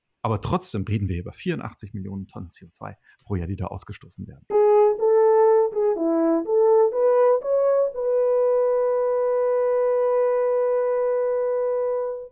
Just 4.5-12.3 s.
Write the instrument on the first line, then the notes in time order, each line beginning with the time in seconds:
horn
4.50 G#4
4.98 A4
5.72 G#4
5.96 E4
6.45 A4
6.92 B4
7.41 C#5
7.94 B4